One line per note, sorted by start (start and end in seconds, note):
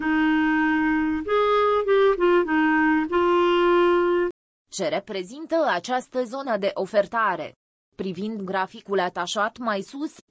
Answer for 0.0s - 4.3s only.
0.00 1.23 D#4
1.25 1.84 G#4
1.84 2.15 G4
2.17 2.44 F4
2.44 3.06 D#4
3.09 4.31 F4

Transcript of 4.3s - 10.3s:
Ce reprezintă această zonă de ofertare? Privind graficul atașat mai sus,